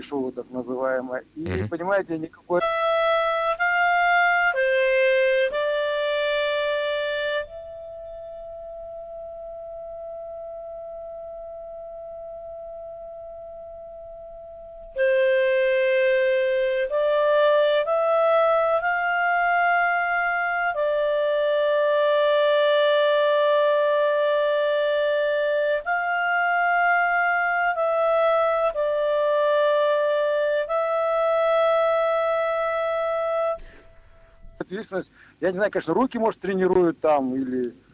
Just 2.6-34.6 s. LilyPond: \new Staff \with { instrumentName = "clarinet" } { \time 4/4 \tempo 4 = 62 e''4 f''4 c''4 d''4~ | d''4 e''2.~ | e''1~ | e''8. c''2 d''4 e''16~ |
e''8. f''2 d''4~ d''16~ | d''1 | f''2 e''4 d''4~ | d''4 e''2. | }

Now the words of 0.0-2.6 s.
шоу так называемое. И, mm понимаете, никакой